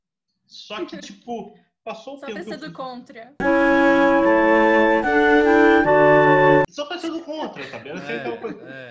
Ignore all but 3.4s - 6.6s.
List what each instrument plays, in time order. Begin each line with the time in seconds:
3.40 cello C#4, clarinet E4 G#5, horn C#5
4.24 cello A3, clarinet A5
5.02 cello D4, clarinet D4 F#5, horn A4
5.43 clarinet E4 G5
5.83 cello D3, clarinet F#4 A5, horn D5
6.24 horn C#5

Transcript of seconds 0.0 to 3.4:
só que, tipo, passou o Só tempo. ter sido contra.